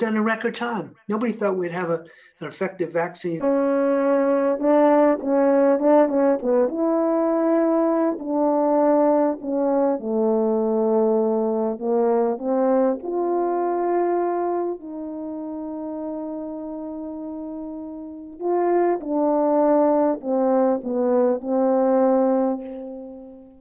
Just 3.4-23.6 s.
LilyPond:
\new Staff \with { instrumentName = "horn" } { \time 4/4 \tempo 4 = 100 cis'2 d'4 cis'4 | d'8 cis'8 b8 e'2~ e'8 | d'2 cis'4 a4~ | a2 ais4 c'4 |
f'2. dis'4~ | dis'1~ | dis'4 f'4 d'2 | c'4 b4 c'2 | }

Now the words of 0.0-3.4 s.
done in record time. Nobody thought we'd have a, an effective vaccine